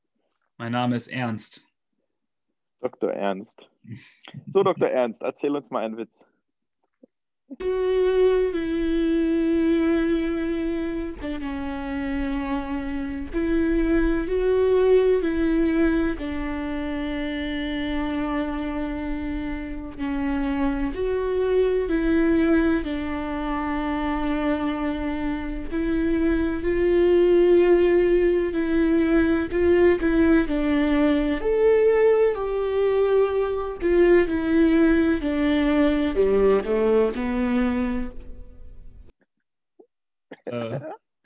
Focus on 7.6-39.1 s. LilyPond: \new Staff \with { instrumentName = "viola" } { \time 4/4 \tempo 4 = 63 fis'4 e'2~ e'8. d'16 | cis'2 e'4 fis'4 | e'4 d'2.~ | d'4 cis'4 fis'4 e'4 |
d'2. e'4 | f'2 e'4 f'8 e'8 | d'4 a'4 g'4. f'8 | e'4 d'4 g8 a8 b4 | }